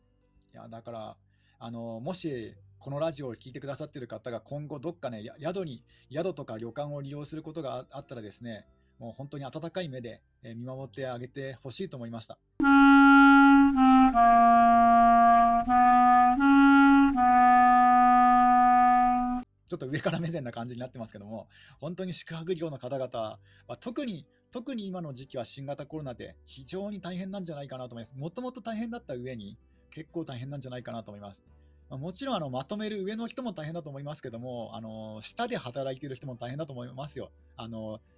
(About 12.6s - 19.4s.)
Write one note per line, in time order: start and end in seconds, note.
12.60 13.73 C#4
13.73 14.11 C4
14.12 15.64 A#3
15.65 16.36 B3
16.36 17.12 C#4
17.13 19.41 B3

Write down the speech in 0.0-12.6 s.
いや、だから、あの、もし、このラジオを聞いてくださっている方が今後どっかね、宿に、宿とか旅館を利用することがあったらですね、もう本当に温かい目で見守ってあげてほしいと思いました。